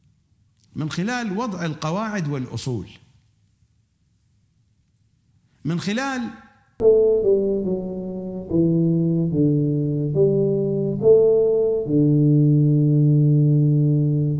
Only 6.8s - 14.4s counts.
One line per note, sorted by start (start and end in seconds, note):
6.80 7.22 A3
7.23 7.64 G3
7.64 8.49 F#3
8.50 9.31 E3
9.31 10.14 D3
10.14 10.98 G3
11.01 11.86 A3
11.86 14.39 D3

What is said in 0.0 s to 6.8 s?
من خلال وضع القواعد والأصول. من خلال